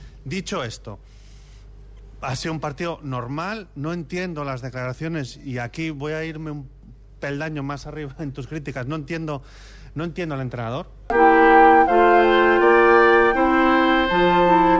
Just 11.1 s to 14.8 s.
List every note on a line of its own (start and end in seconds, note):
11.10 11.85 A#3
11.10 11.88 E4
11.10 11.84 G4
11.10 11.87 G5
11.87 12.60 A3
11.87 13.33 F4
11.87 12.60 C5
11.87 12.22 F5
12.22 14.08 G5
12.60 13.34 A#3
12.60 13.34 D5
13.33 14.08 C4
13.33 14.07 E4
13.33 14.79 C5
14.08 14.79 F3
14.08 14.45 F4
14.08 14.79 A5
14.45 14.79 E4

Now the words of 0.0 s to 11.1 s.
Dicho esto, ha sido un partido normal, no entiendo las declaraciones y aquí voy a irme un peldaño más arriba en tus críticas, no entiendo no entiendo al entrenador,